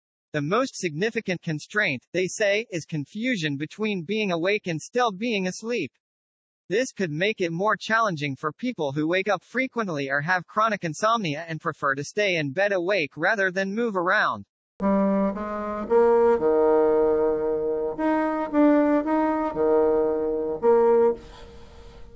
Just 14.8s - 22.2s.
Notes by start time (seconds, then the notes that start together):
14.80 G3
15.34 G#3
15.89 A#3
16.38 D#3
17.97 D#4
18.52 D4
19.04 D#4
19.53 D#3
20.61 A#3